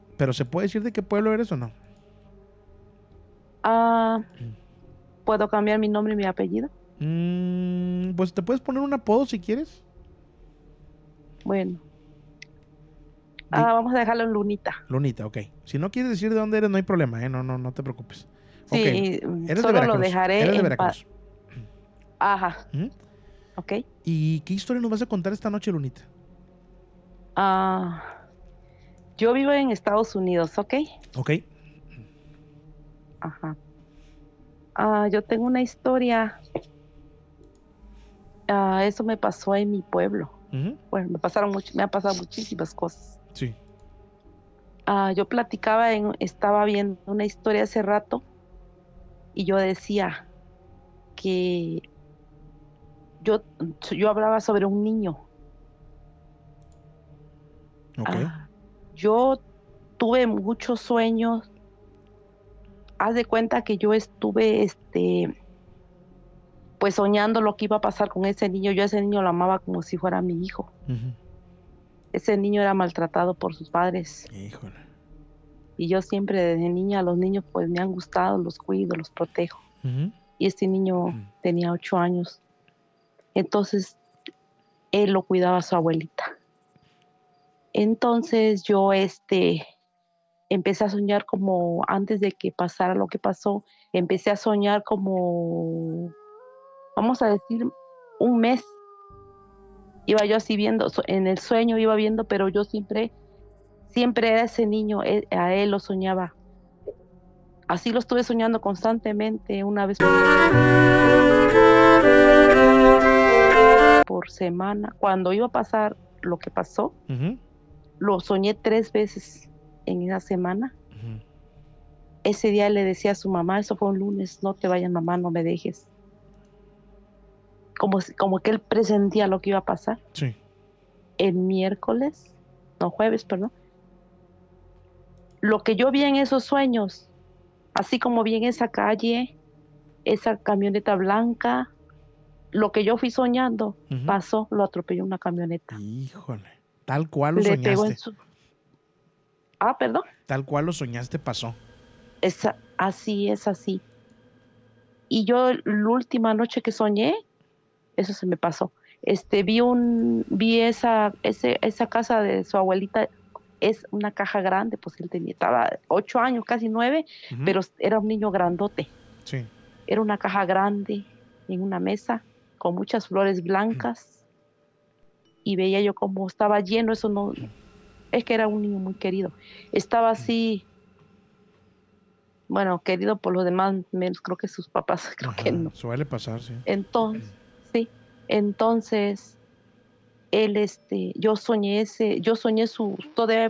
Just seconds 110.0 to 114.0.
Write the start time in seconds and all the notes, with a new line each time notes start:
110.00 F#3 C#4 A#4 C#5
110.25 D4
110.37 E4
110.49 B2 D4 F#4 B4
111.03 B3
111.29 G#4
111.50 A3 E4 A4 C5
112.01 B3 D4 G4 D5
112.52 C4 E5
113.01 G4 C5
113.28 A#3
113.52 A3 C4 F5
113.78 D4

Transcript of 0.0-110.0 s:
¿Pero se puede decir de qué pueblo eres o no? Ah, ¿Puedo cambiar mi nombre y mi apellido? Mm, pues te puedes poner un apodo si quieres. Bueno. Ah, vamos a dejarlo en Lunita. Lunita, ok. Si no quieres decir de dónde eres, no hay problema, ¿eh? No, no, no te preocupes. Sí, de solo lo dejaré Eres de Veracruz. Ajá. Ujú. Ok. ¿Y qué historia nos vas a contar esta noche, Lunita? Ah, yo vivo en Estados Unidos, ¿ok? Ok. Ajá. Ah, yo tengo una historia. Ah, eso me pasó en mi pueblo. Bueno, me pasaron much- me han pasado muchísimas cosas. Sí. Ah, yo platicaba, en, estaba viendo una historia hace rato y yo decía que yo, yo hablaba sobre un niño. Ok. Ah, yo tuve muchos sueños. Haz de cuenta que yo estuve, este, pues soñando lo que iba a pasar con ese niño. Yo a ese niño lo amaba como si fuera mi hijo. Ese niño era maltratado por sus padres. Híjole. Y yo siempre desde niña a los niños pues me han gustado, los cuido, los protejo. Y este niño Mm. tenía ocho años. Entonces, él lo cuidaba a su abuelita. Entonces yo este empecé a soñar como antes de que pasara lo que pasó, empecé a soñar como vamos a decir un mes. Iba yo así viendo, en el sueño iba viendo, pero yo siempre siempre era ese niño, él- a él lo soñaba. Así lo estuve soñando constantemente, una vez